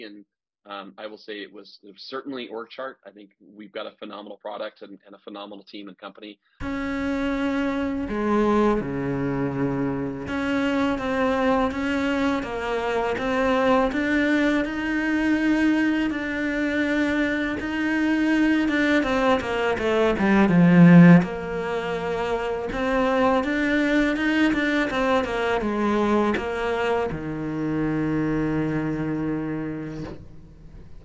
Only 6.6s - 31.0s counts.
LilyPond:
\new Staff \with { instrumentName = "cello" } { \time 4/4 \tempo 4 = 82 cis'2 gis4 cis4~ | cis4 cis'4 c'4 cis'4 | ais4 c'4 d'4 dis'4~ | dis'4 d'2 dis'4~ |
dis'8 d'8 c'8 ais8 a8 g8 f4 | ais2 c'4 d'4 | dis'8 d'8 c'8 ais8 gis4 ais4 | dis1 | }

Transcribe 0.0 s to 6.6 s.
And um, I will say it was, it was certainly OrgChart. I think we've got a phenomenal product and, and a phenomenal team and company.